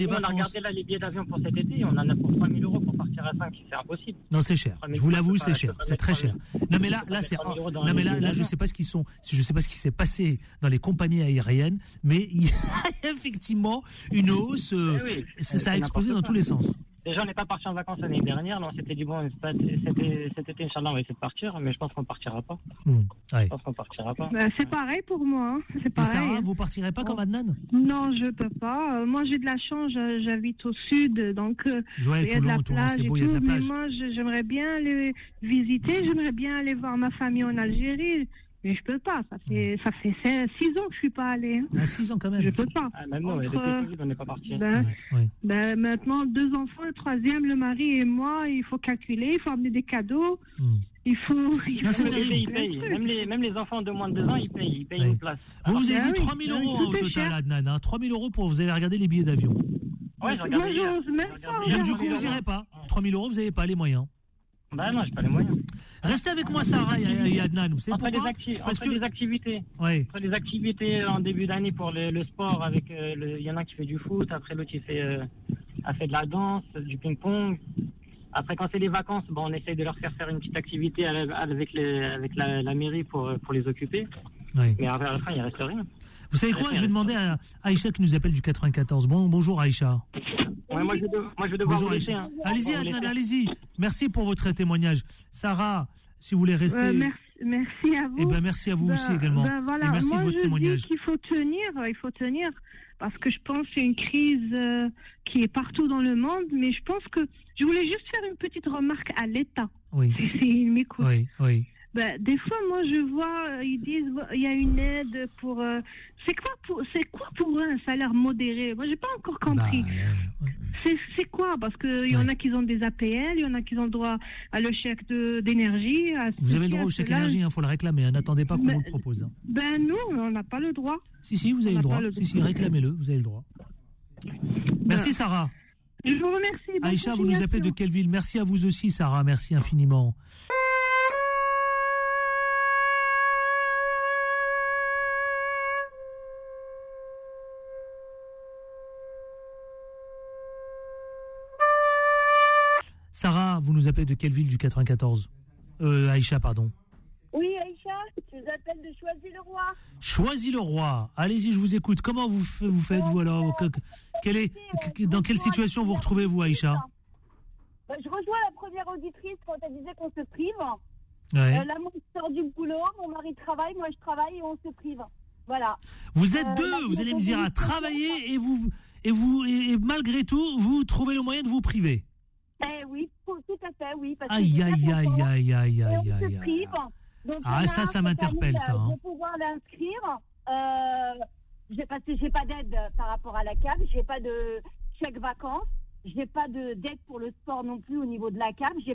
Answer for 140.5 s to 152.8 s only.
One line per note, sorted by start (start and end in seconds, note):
140.50 141.10 C5
141.10 145.90 C#5
145.91 151.59 C5
151.59 152.79 D5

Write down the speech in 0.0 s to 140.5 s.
des Nous, On a vacances regardé là les billets d'avion pour cet été, on en a pour 3 000 euros pour partir à 5, c'est impossible. Non, c'est cher. Je vous l'avoue, c'est cher. C'est très 3 cher. 000. Non, mais là, là, c'est. mettre 3 000 euros dans Non, mais là, là, je sais pas ce qu'ils sont. Je sais pas ce qui s'est passé dans les compagnies aériennes, mais il y a effectivement une hausse. euh, Eh ça, a explosé dans tous les sens. Déjà, on n'est pas parti en vacances l'année dernière. Là, on s'était dit, bon, c'était, cet été, Inch'Allah, on va essayer de partir, mais je pense qu'on partira pas. Hmm, ouais. Je pense qu'on partira pas. Ben, c'est pareil pour moi. hein. C'est Et pareil. Sarah, vous partirez pas comme Adnan Non, je peux pas. Euh, moi, j'ai de la chance. J'habite au sud, donc euh, Ouais, il y a de la plage et tout. Mais moi, j'aimerais bien aller visiter. J'aimerais bien aller voir ma famille en Algérie. Mais je peux pas. Ça fait ça fait six six ans que je suis pas allée. hein. À 6 ans quand Je même. peux pas. Ah, ouais, Entre, depuis le Covid, on n'est pas parti. Ben, ben, maintenant, deux enfants, le troisième, le mari et moi, il faut calculer, il faut amener des cadeaux, Hmm. il faut. Il Non, faut c'est Même les ils payent. Même les, même les enfants de moins de deux ans, ils payent. Ils payent Ouais. une place. Vous, vous avez Ah dit oui, 3000 oui, euros hein, au total, cher. Adnan. Hein, 3000 euros pour vous avez regardé les billets d'avion. Ouais, Moi, hier. j'ose même pas. Donc du regarder. coup, vous irez pas. 3000 euros, vous n'avez pas les moyens. Bah non, j'ai pas les moyens. Restez avec moi, Sarah et, Adnan. Vous savez les, pourquoi Parce que les activités. ouais. Entre les activités en début d'année pour le, le sport, avec euh, il y en a qui fait du foot, après l'autre il fait, euh, a fait de la danse, du ping-pong. Après quand c'est les vacances, bon, on essaye de leur faire faire une petite activité avec, les, avec la, la mairie pour, euh, pour les occuper. ouais. Mais après, à la fin, il reste rien. Vous savez quoi? Je vais demander à Aïcha qui nous appelle du 94. Bon, bonjour Aïcha. Moi, je vais, de- moi, je vais devoir Bonjour vous laisser. Hein. Allez-y Adnan, allez-y. Merci pour votre témoignage. Sarah, si vous voulez rester. Euh, merci, merci à vous. Eh ben merci à vous Ben- aussi également. ben voilà. Et merci Moi, de votre je témoignage. dis qu'il faut tenir, il faut tenir, parce que je pense que c'est une crise euh, qui est partout dans le monde, mais je pense que je voulais juste faire une petite remarque à l'État. Oui, Si si il m'écoute. oui, oui. Ben, des fois, moi, je vois, euh, ils disent, il y a une aide pour. euh, c'est quoi pour, c'est quoi pour eux un salaire modéré? Moi, j'ai pas encore compris. Bah, euh, C'est, c'est quoi? Parce que il y en a qui ont des APL, il y en a qui ont le droit à le chèque de, d'énergie. vous avez le droit au chèque énergie, il faut le réclamer. hein. N'attendez pas qu'on Mais- vous le propose. hein. Ben nous, on n'a pas le droit. Si, si, vous avez le droit. le Si, si, droit. réclamez-le, vous avez le droit. Merci Sarah. Je vous remercie. Aïcha, vous nous appelez de quelle ville? Merci à vous aussi, Sarah. Merci infiniment.